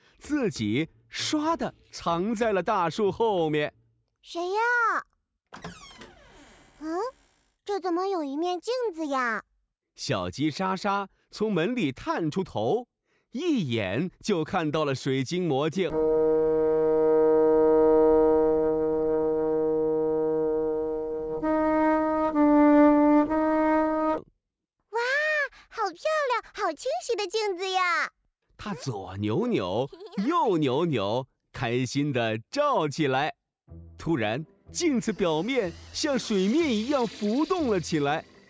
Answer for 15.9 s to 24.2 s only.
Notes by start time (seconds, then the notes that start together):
15.90 D#3
21.41 D#4
22.32 D4
23.28 D#4